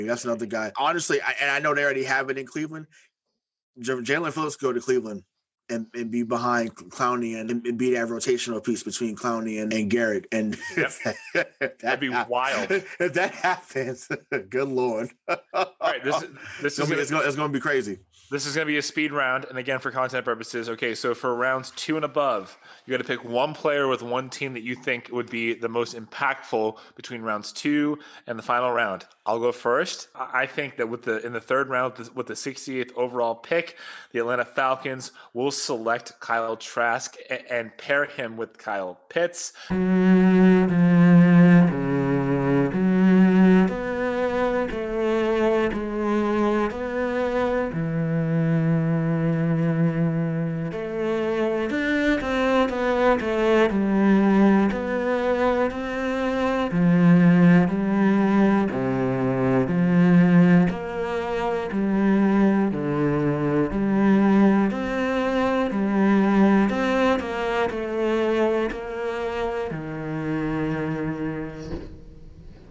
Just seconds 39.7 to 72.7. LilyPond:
\new Staff \with { instrumentName = "cello" } { \time 4/4 \tempo 4 = 60 fis4 f4 cis4 fis4 | b4 a4 gis4 b4 | e2. a4 | d'8 c'8 b8 a8 g4 b4 |
c'4 f4 g4 c4 | f4 ais4 g4 d4 | g4 c'4 g4 c'8 ais8 | a4 ais4 dis2 | }